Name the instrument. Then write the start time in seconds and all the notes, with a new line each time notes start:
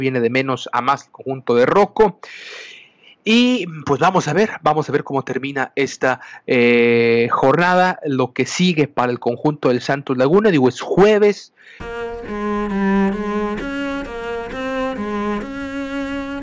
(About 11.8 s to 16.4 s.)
cello
11.80 A#3
12.28 G#3
12.70 G3
13.12 G#3
13.60 C#4
14.05 A#3
14.52 C4
14.96 G#3
15.41 C#4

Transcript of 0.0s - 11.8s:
Viene de menos a más el conjunto de Rocco. Y pues vamos a ver, vamos a ver cómo termina esta eh, jornada. Lo que sigue para el conjunto del Santos Laguna, digo, es jueves.